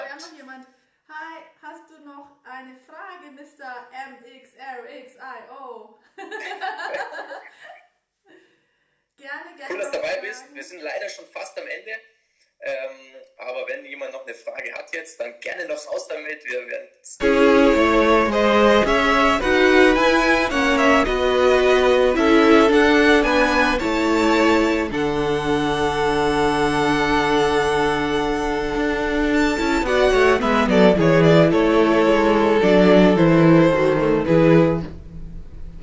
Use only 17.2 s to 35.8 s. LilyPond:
<<
  \new Staff \with { instrumentName = "violin" } { \time 4/4 \tempo 4 = 109 cis''2 dis''4 e''4 | fis''4 gis''4 fis''8 e''8 dis''4~ | dis''4 e''4 fis''4 gis''4 | a''2 fis''2~ |
fis''1~ | fis''2 a''4 fis''4 | e''8 d''8 cis''8 d''8 cis''2 | d''4 c''2 b'4 | }
  \new Staff \with { instrumentName = "violin" } { \time 4/4 gis'4 cis''4 c''4 cis''4 | b'2 cis''4 b'4~ | b'4 a'2 b'4 | cis''2 a'2~ |
a'1~ | a'2. d''8 cis''8 | b'8 a'8 gis'4 a'2~ | a'2. gis'4 | }
  \new Staff \with { instrumentName = "viola" } { \time 4/4 e'2 gis'2 | fis'4 e'4 cis'4 fis'4~ | fis'4 e'4 d'2 | e'2 d'2~ |
d'1~ | d'2~ d'8 e'8 fis'4 | b4 e'2. | d'4 e'4 fis'8 a8 e'4 | }
  \new Staff \with { instrumentName = "cello" } { \time 4/4 cis'4 a4 gis4 cis'4 | dis'4 e'4 ais4 b4~ | b4 cis'4 d'4 b4 | a2 d2~ |
d1~ | d4 d'4. cis'8 b8 a8 | gis8 fis8 e4 a4 gis4 | fis4 e4 dis4 e4 | }
>>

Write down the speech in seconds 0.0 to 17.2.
Ja, wir haben noch jemanden. Hi, hast du noch eine Frage, Mr. MXRXIO? Gerne, gerne. Cool, dass du dabei bist. Wir sind leider schon fast am Ende. Ähm, aber wenn jemand noch eine Frage hat jetzt, dann gerne noch raus damit. Wir werden es